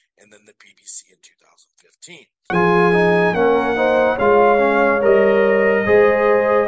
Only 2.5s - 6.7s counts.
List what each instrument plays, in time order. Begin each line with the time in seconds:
2.50 tuba F3, trombone F4, horn G#4, trumpet G#5
2.93 trombone D#4
3.33 tuba A#3, trombone C#4, horn A#4, trumpet F#5
3.75 trombone D#4, horn C5
4.15 tuba G#3, trombone F4, horn C#5, trumpet F5
4.57 trombone C#4
5.01 tuba G3, trombone A#4, trumpet D#5
5.85 tuba G#3, trombone G#4, horn C5